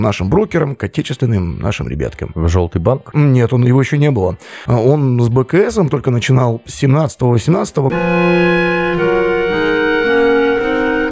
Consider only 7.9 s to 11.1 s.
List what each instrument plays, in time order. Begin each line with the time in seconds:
7.90 double bass F3, clarinet F4 B4, oboe G#5
8.97 double bass F#3, clarinet A#4, oboe F#5
9.48 double bass G#3, clarinet D#4
10.04 double bass A#3, clarinet C#4
10.59 double bass C4, clarinet D#4